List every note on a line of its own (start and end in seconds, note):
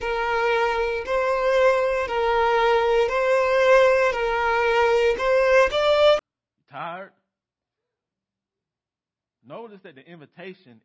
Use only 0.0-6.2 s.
0.00 1.04 A#4
1.05 2.07 C5
2.07 3.08 A#4
3.08 4.12 C5
4.12 5.15 A#4
5.17 5.69 C5
5.71 6.19 D5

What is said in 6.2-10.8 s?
You tired? Notice that the invitation